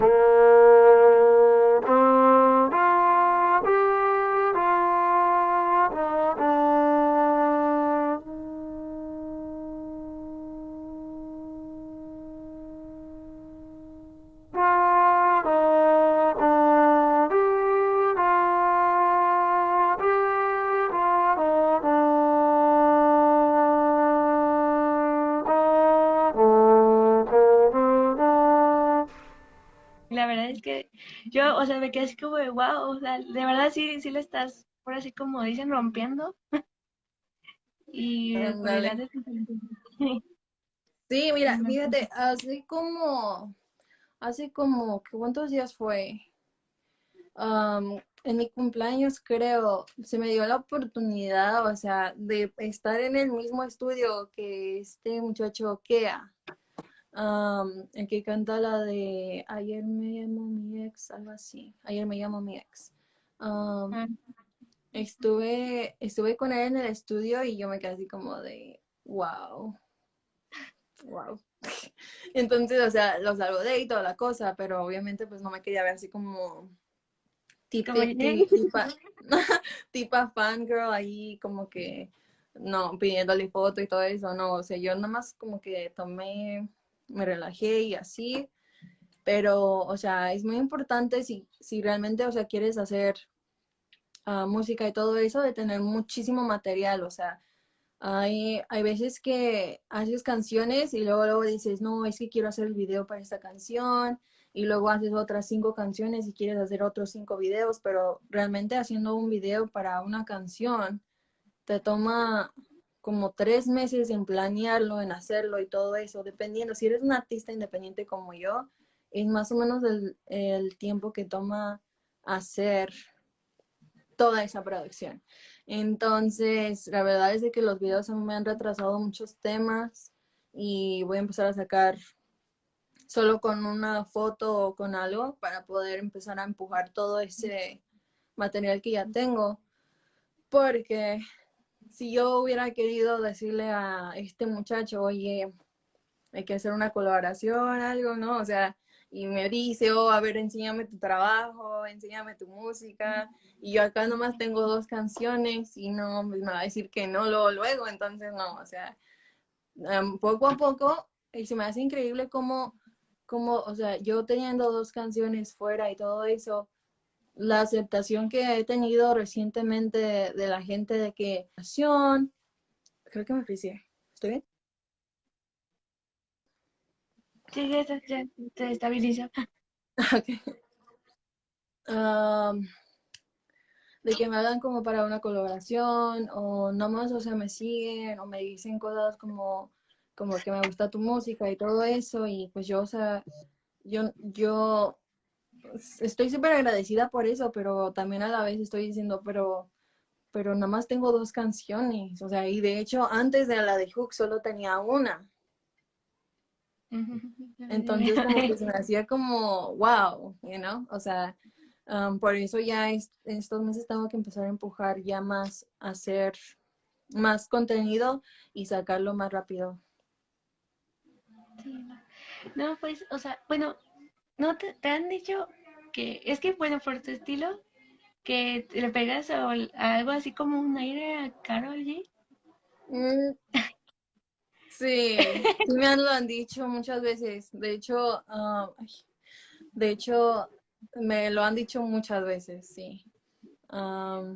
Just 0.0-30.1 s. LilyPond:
\new Staff \with { instrumentName = "trombone" } { \time 4/4 \tempo 4 = 66 ais2 c'4 f'4 | g'4 f'4. dis'8 d'4~ | d'4 dis'2.~ | dis'1 |
f'4 dis'4 d'4 g'4 | f'2 g'4 f'8 dis'8 | d'1 | dis'4 a4 ais8 c'8 d'4 | }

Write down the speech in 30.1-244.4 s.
la verdad es que yo, o sea, me quedé así como de wow, o sea, de verdad sí, sí le estás, por así como dicen, rompiendo. Y Sí, mira, fíjate, hace como, hace como, ¿cuántos días fue? en mi cumpleaños creo, se me dio la oportunidad, o sea, de estar en el mismo estudio que este muchacho Kea, el que canta la de Ayer me llamó mi ex, algo así, Ayer me llamó mi ex. Ah. Estuve, estuve con él en el estudio y yo me quedé así como de, wow, wow. Entonces, o sea, lo saludé y toda la cosa, pero obviamente pues no me quería ver así como tipo tipa, tipa fangirl ahí como que no, pidiéndole foto y todo eso, no, o sea, yo nada más como que tomé, me relajé y así, pero, o sea, es muy importante si, si realmente, o sea, quieres hacer música y todo eso, de tener muchísimo material, o sea, hay, hay veces que haces canciones y luego, luego dices, no, es que quiero hacer el video para esta canción, y luego haces otras cinco canciones y quieres hacer otros cinco videos, pero realmente haciendo un video para una canción te toma como tres meses en planearlo, en hacerlo y todo eso, dependiendo, si eres un artista independiente como yo, es más o menos el tiempo que toma hacer toda esa producción. Entonces, la verdad es de que los videos me han retrasado muchos temas y voy a empezar a sacar solo con una foto o con algo para poder empezar a empujar todo ese material que ya tengo. Porque si yo hubiera querido decirle a este muchacho, oye, hay que hacer una colaboración, algo, ¿no? O sea, y me dice, oh, a ver, enséñame tu trabajo, enséñame tu música, y yo acá nomás tengo dos canciones y no me va a decir que no luego, luego, entonces no, o sea, em, poco a poco, y se me hace increíble cómo, cómo, o sea, yo teniendo dos canciones fuera y todo eso, la aceptación que he tenido recientemente de, la gente de que, creo que me oficié, ¿estoy bien? Sí, ya, ya se estabiliza. de que me hagan como para una colaboración o nomás, o sea, me siguen o me dicen cosas como, como que me gusta tu música y todo eso y pues yo, o sea, yo, yo estoy súper agradecida por eso, pero también a la vez estoy diciendo, pero, pero nada más tengo dos canciones, o sea, y de hecho antes de la de Hook solo tenía una. Entonces como que se me hacía como, wow, you know, o sea, um, por eso ya estos meses tengo que empezar a empujar ya más, a hacer más contenido y sacarlo más rápido. no. pues, o sea, bueno, ¿no te, han dicho que, es que, bueno, por tu estilo, que le pegas a, algo así como un aire a Carol G? Mm, Sí, me lo han dicho muchas veces. De hecho, ah, de hecho, me lo han dicho muchas veces, sí.